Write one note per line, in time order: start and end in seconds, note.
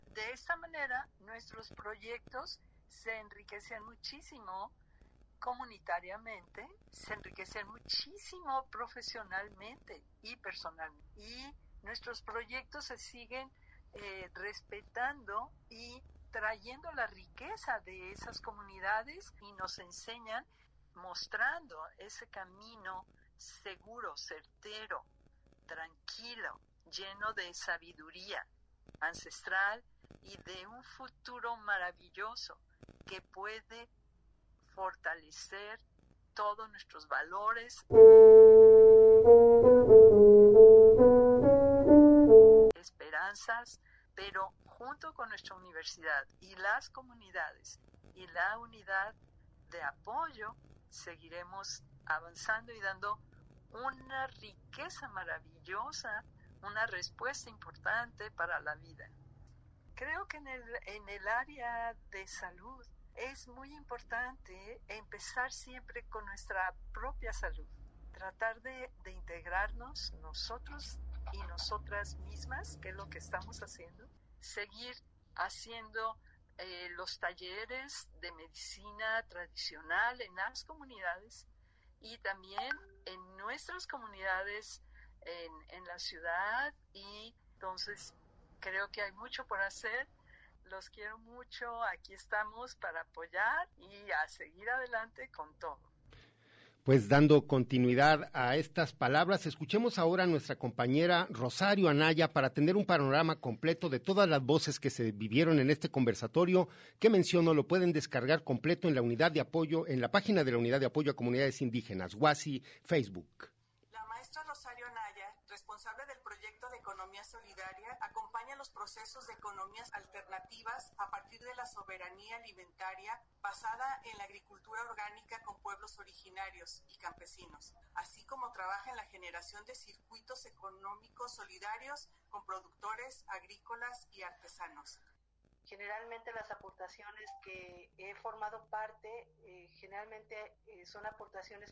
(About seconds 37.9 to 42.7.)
37.93 39.24 A3
39.24 39.63 A#3
39.63 39.85 B3
39.87 40.09 A3
40.10 40.53 G#3
40.53 40.97 A3
40.97 41.41 B3
41.42 41.85 C#4
41.87 42.27 D4
42.27 42.71 A3